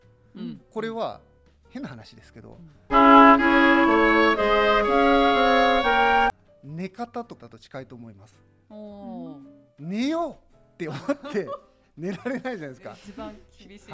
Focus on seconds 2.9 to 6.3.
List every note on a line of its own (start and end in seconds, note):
2.90 3.37 C#3
2.90 3.38 C#4
2.90 3.37 E4
2.90 3.38 G#4
3.37 3.86 C#4
3.37 4.35 E4
3.37 3.86 G#4
3.37 4.35 C#5
3.86 4.35 A3
3.86 4.37 C#5
4.35 4.87 G#3
4.35 5.81 G#4
4.35 4.83 C5
4.35 4.83 D#5
4.83 5.34 C#4
4.83 6.30 C#5
4.83 5.83 F5
5.34 5.82 C4
5.82 6.30 A#3
5.82 6.30 A#4
5.82 6.30 G5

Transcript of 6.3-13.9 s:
寝方とかと近いと思います。寝ようって思って寝られないじゃないですか。一番厳しいですね。